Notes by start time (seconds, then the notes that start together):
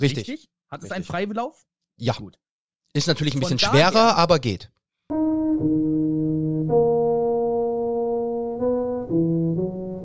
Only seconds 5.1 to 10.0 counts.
5.10 D#4
5.60 D#3
6.69 A#3
8.59 B3
9.09 E3
9.56 F#3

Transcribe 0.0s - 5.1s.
Richtig. Richtig? Hat es einen Freilauf? Ja. Gut. Ist natürlich ein bisschen schwerer, daher, aber geht.